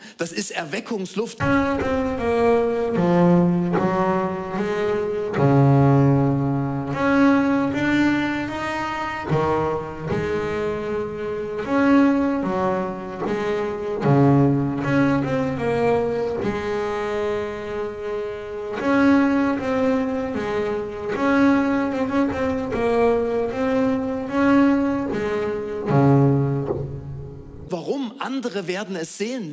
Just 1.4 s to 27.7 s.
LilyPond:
\new Staff \with { instrumentName = "double bass" } { \time 4/4 \tempo 4 = 76 cis'8 c'8 ais4 f4 fis4 | gis4 cis2 cis'4 | d'4 dis'4 dis4 gis4~ | gis4 cis'4 fis4 gis4 |
cis4 cis'8 c'8 ais4 gis4~ | gis2 cis'4 c'4 | gis4 cis'4 c'16 cis'16 c'8 ais4 | c'4 cis'4 gis4 cis4 | }